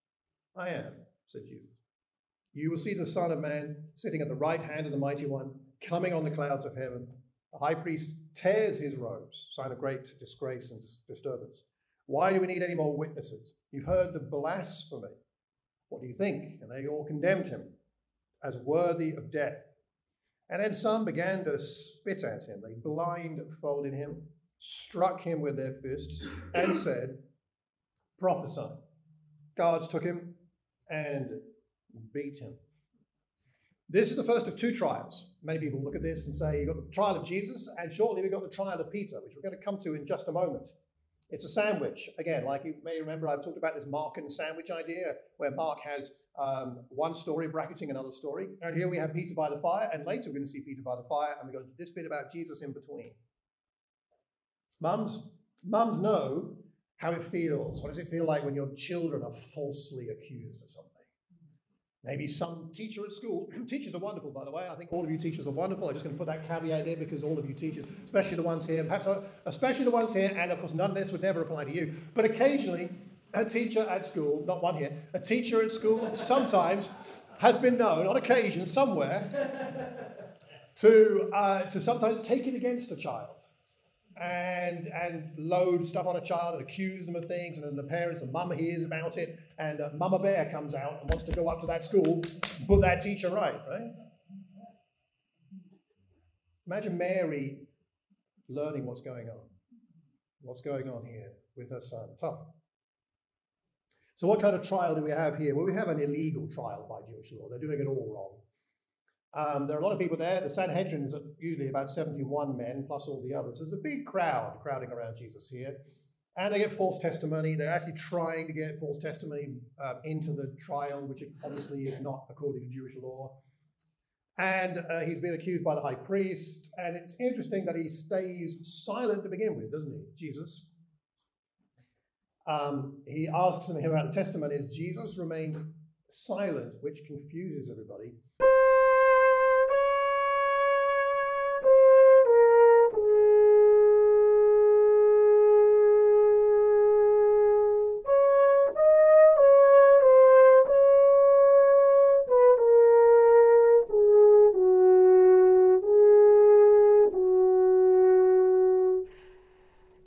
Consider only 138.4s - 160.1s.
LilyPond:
\new Staff \with { instrumentName = "horn" } { \time 4/4 \tempo 4 = 93 c''2 cis''2~ | cis''4 c''4 ais'4 gis'4~ | gis'1~ | gis'2. cis''4 |
dis''4 cis''4 c''4 cis''4~ | cis''4. b'8 ais'2 | gis'4 fis'2 gis'4~ | gis'4 fis'2. | }